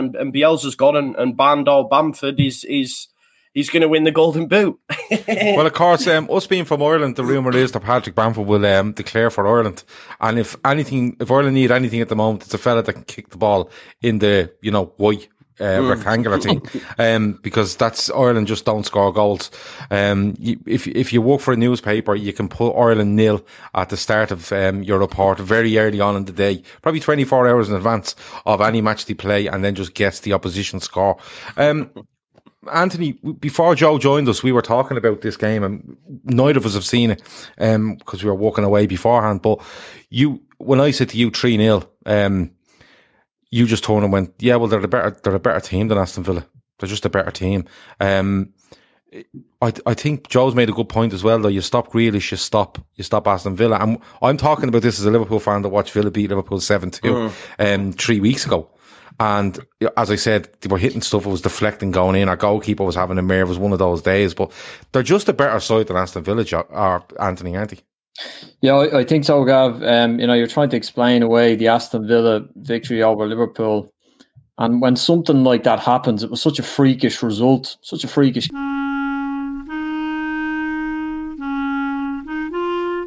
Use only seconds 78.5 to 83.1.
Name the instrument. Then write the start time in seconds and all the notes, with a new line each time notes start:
clarinet
78.50 C#4
79.66 D#4
81.37 C#4
82.24 D#4
82.50 F4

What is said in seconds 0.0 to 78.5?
And, and Bielsa's gone, and, and Bandor Bamford is, is he's going to win the Golden Boot. well, of course, um, us being from Ireland, the rumour is that Patrick Bamford will um, declare for Ireland. And if anything, if Ireland need anything at the moment, it's a fella that can kick the ball in the, you know, white uh, mm. rectangular thing, um, because that's Ireland just don't score goals. Um, you, if if you work for a newspaper, you can put Ireland nil at the start of um, your report very early on in the day, probably 24 hours in advance of any match they play, and then just guess the opposition score. Um, Anthony, before Joe joined us, we were talking about this game, and neither of us have seen it um because um, we were walking away beforehand. But you, when I said to you three 0 um, you just turned and went, yeah, well, they're a better, they're a better team than Aston Villa. They're just a better team. Um, I, I think Joe's made a good point as well, though. You stop Grealish, you stop, you stop Aston Villa. And I'm talking about this as a Liverpool fan that watched Villa beat Liverpool 7 2, mm. um, three weeks ago. And as I said, they were hitting stuff, it was deflecting going in. Our goalkeeper was having a mare. It was one of those days, but they're just a better side than Aston Villa or Anthony Anthony. Yeah, I, think so, Gav. Um, you know, you're trying to explain away the Aston Villa victory over Liverpool. And when something like that happens, it was such a freakish result, such a freakish